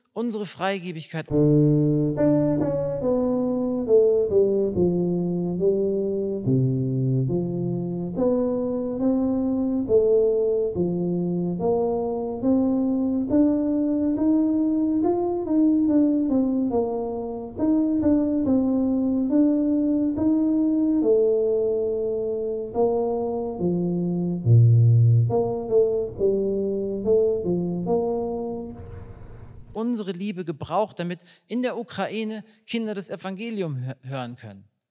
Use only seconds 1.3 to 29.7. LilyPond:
\new Staff \with { instrumentName = "tuba" } { \time 4/4 \tempo 4 = 70 d4 d'8 cis'8 b4 a8 g8 | f4 g4 c4 f4 | b4 c'4 a4 f4 | ais4 c'4 d'4 dis'4 |
f'8 dis'8 d'8 c'8 ais4 dis'8 d'8 | c'4 d'4 dis'4 a4~ | a4 ais4 f4 ais,4 | ais8 a8 g4 a8 f8 ais4 | }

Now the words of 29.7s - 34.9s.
unsere Liebe gebraucht, damit in der Ukraine Kinder das Evangelium hören können,